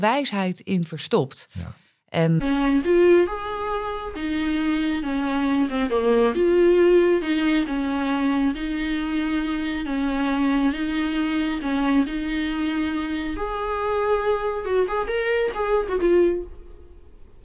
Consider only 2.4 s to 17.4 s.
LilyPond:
\new Staff \with { instrumentName = "viola" } { \time 4/4 \tempo 4 = 137 cis'4 f'4 gis'2 | dis'2 cis'4. c'8 | ais4 f'2 dis'4 | cis'2 dis'2~ |
dis'4 cis'2 dis'4~ | dis'4 cis'4 dis'2~ | dis'4 gis'2. | fis'8 gis'8 ais'4 gis'8. fis'16 f'4 | }